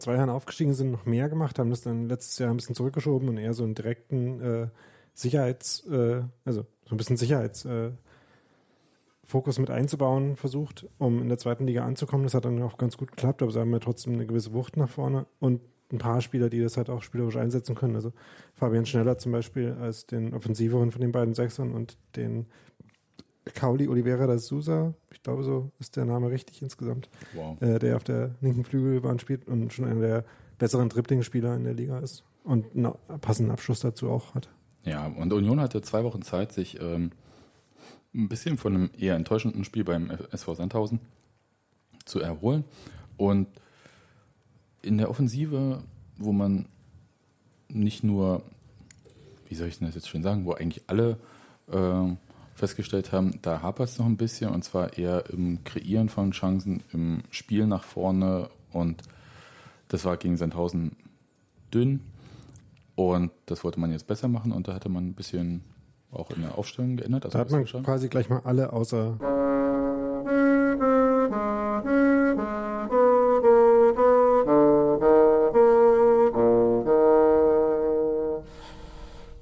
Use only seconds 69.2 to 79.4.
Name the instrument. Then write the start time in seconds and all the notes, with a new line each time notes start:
bassoon
69.20 C#3
70.24 C#4
70.79 C4
71.29 G#3
71.83 C#4
72.36 G#3
72.88 B3
73.41 A#3
73.95 B3
74.44 D3
74.99 D#3
75.52 A#3
76.33 A#2
76.84 D#3